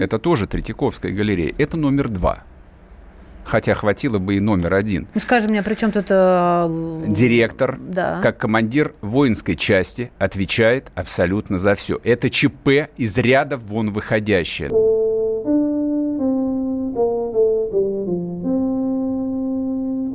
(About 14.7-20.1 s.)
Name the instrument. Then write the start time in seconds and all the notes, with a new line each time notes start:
tuba
14.70 A3
15.44 D4
16.18 C4
16.95 A#3
17.32 A3
17.71 G3
18.06 F3
18.43 C4